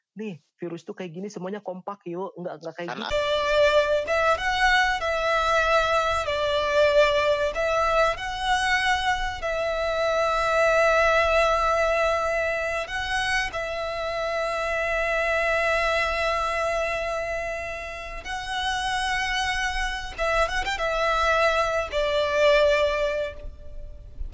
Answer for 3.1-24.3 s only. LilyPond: \new Staff \with { instrumentName = "violin" } { \time 4/4 \tempo 4 = 95 d''4. e''8 fis''4 e''4~ | e''4 d''2 e''4 | fis''2 e''2~ | e''2.~ e''8 fis''8~ |
fis''8 e''2.~ e''8~ | e''1 | fis''2. e''8 fis''16 g''16 | e''4.~ e''16 d''2~ d''16 | }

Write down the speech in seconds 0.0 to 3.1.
nih virus tuh kayak gini semuanya kompak yuk. Nggak nggak kayak Kan gitu.